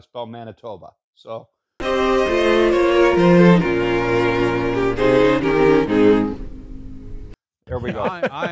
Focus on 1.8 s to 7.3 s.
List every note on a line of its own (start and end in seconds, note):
1.80 2.25 C4
1.80 2.28 G4
1.80 2.94 C5
1.80 2.71 D#5
2.27 2.72 A3
2.27 3.51 F4
2.71 3.16 A#3
2.71 3.16 C#5
2.94 3.38 A#4
3.16 3.61 F3
3.16 3.58 C5
3.38 3.60 A4
3.51 3.61 D#4
3.58 4.98 A#2
3.58 4.96 C#4
3.58 4.72 F4
3.58 4.94 A#4
4.73 4.96 G4
4.96 5.20 C3
4.96 5.41 D#4
4.96 5.41 G#4
4.96 5.41 C5
5.21 5.42 C#3
5.41 5.86 D#3
5.41 5.53 C#4
5.41 5.86 G4
5.41 5.87 A#4
5.57 5.66 C4
5.66 5.88 C#4
5.86 6.31 G#2
5.86 6.33 C4
5.86 6.32 D#4
5.86 6.34 G#4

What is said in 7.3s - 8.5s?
there we go. I, I